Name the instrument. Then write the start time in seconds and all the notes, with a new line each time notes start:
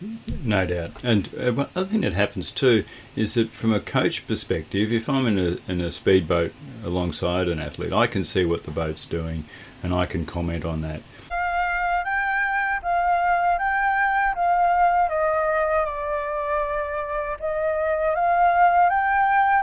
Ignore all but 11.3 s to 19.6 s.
flute
11.30 F5
12.04 G5
12.82 F5
13.58 G5
14.34 F5
15.09 D#5
15.85 D5
17.39 D#5
18.15 F5
18.89 G5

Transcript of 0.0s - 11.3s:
No doubt. And uh, other thing that happens too is that from a coach perspective, if I'm in a, in a speedboat alongside an athlete, I can see what the boat's doing and I can comment on that.